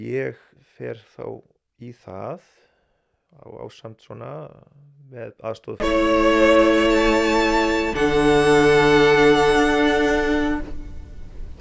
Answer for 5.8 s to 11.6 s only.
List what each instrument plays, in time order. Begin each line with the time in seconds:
5.80 cello A3, viola E4, violin C#5
6.89 violin A5
7.93 cello D3, viola D4, violin A4 F#5
9.54 cello D4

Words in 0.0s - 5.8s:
ég fer þá í það á ásamt svona með aðstóð